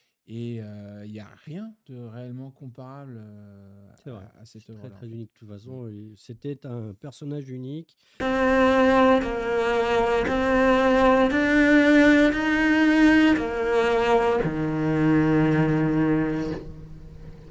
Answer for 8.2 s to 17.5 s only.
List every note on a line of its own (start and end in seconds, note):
8.20 9.22 C4
9.22 10.25 A#3
10.27 11.30 C4
11.30 12.32 D4
12.32 13.36 D#4
13.36 14.39 A#3
14.44 16.50 D#3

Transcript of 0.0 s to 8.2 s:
Et euh, il n'y a rien de réellement comparable euh, à, à cette œuvre-là. très, unique. De toute façon, il- c'était un personnage unique